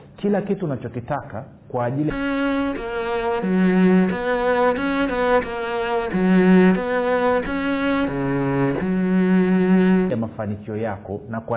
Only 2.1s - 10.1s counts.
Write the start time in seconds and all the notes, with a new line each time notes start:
2.10 C#4
2.76 A#3
3.42 F#3
4.11 B3
4.76 C#4
5.09 B3
5.42 A#3
6.13 F#3
6.75 B3
7.45 C#4
8.08 C#3
8.80 F#3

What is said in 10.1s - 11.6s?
ya mafanikio yako na kwa